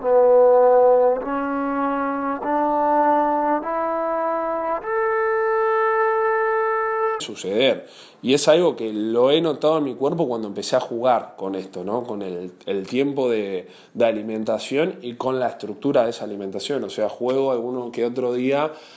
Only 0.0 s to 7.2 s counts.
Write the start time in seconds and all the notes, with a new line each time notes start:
0.00 B3
1.21 C#4
2.43 D4
3.61 E4
4.82 A4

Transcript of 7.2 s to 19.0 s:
suceder. Y es algo que lo he notado en mi cuerpo cuando empecé a jugar con esto, ¿no? Con el, tiempo de, alimentación y con la estructura de esa alimentación. O sea, juego alguno que otro día